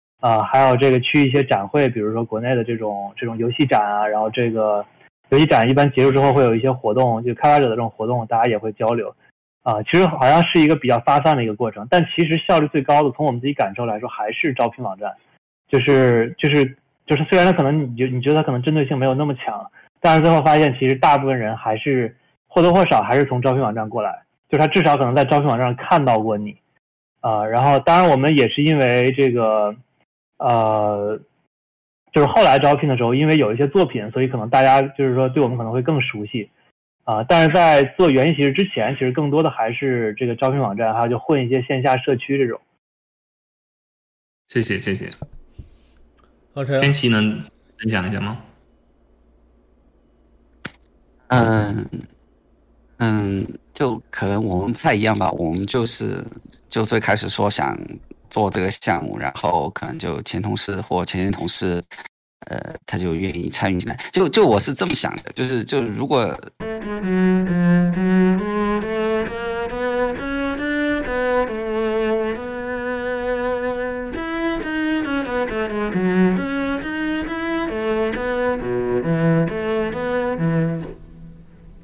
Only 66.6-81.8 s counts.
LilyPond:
\new Staff \with { instrumentName = "cello" } { \time 4/4 \tempo 4 = 135 a8 gis8 fis4 f4 fis4 | gis4 a4 ais4 b4 | cis'4 d'4 b4 a4~ | a4 b2.~ |
b4 e'4 dis'4 cis'8 b8 | a8 gis8 fis4 cis'4 dis'4 | e'4 a4 b4 b,4 | e4 a4 b4 e4 | }